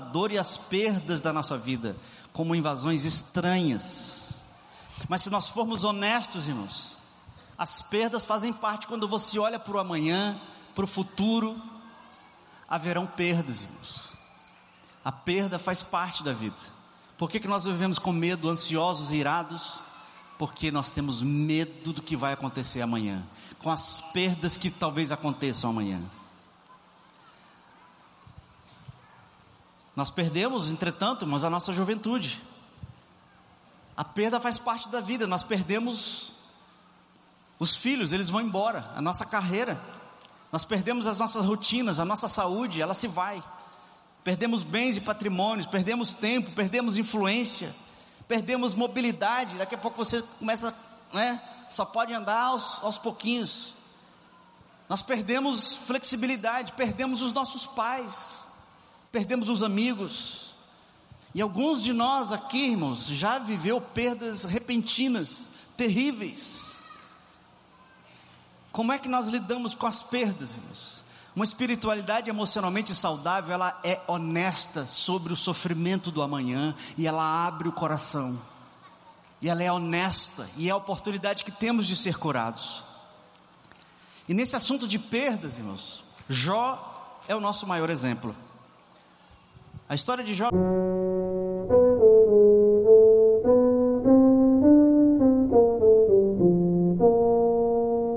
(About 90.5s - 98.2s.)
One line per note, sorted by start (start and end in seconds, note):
90.51 91.68 F#3
91.69 91.98 B3
91.98 92.26 A3
92.26 92.84 G#3
92.84 93.43 A3
93.44 94.03 B3
94.04 94.61 C4
94.61 95.19 D4
95.19 95.48 C4
95.52 95.79 A#3
95.79 96.08 A3
96.08 96.37 G3
96.39 96.98 F3
96.99 98.17 A#3